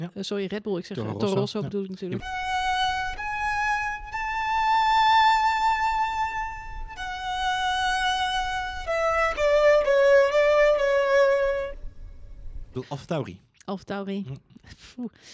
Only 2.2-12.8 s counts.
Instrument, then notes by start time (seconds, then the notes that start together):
violin
2.20 F#5
3.17 G#5
4.11 A5
6.95 F#5
8.86 E5
9.36 D5
9.85 C#5
10.31 D5
10.77 C#5